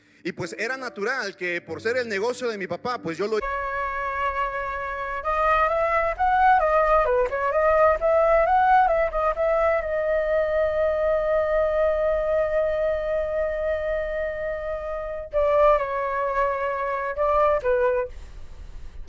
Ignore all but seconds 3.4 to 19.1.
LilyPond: \new Staff \with { instrumentName = "flute" } { \time 4/4 \tempo 4 = 131 cis''1 | dis''4 e''4 fis''4 dis''4 | b'8 cis''8 dis''4 e''4 fis''4 | e''8 dis''8 e''4 dis''2~ |
dis''1~ | dis''1~ | dis''2 d''4 cis''4~ | cis''2 d''4 b'4 | }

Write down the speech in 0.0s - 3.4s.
y pues era natural que por ser el negocio de mi papá, pues yo lo